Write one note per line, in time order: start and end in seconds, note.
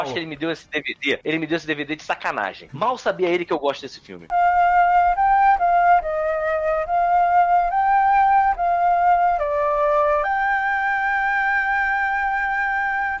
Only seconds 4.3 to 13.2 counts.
4.30 5.15 F5
5.15 5.58 G5
5.58 6.01 F5
6.01 6.85 D#5
6.86 7.70 F5
7.70 8.54 G5
8.56 9.39 F5
9.39 10.23 D5
10.23 13.19 G5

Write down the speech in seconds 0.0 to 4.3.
acho que ele me deu esse DVD. Ele me deu esse DVD de sacanagem. Mal sabia ele que eu gosto desse filme.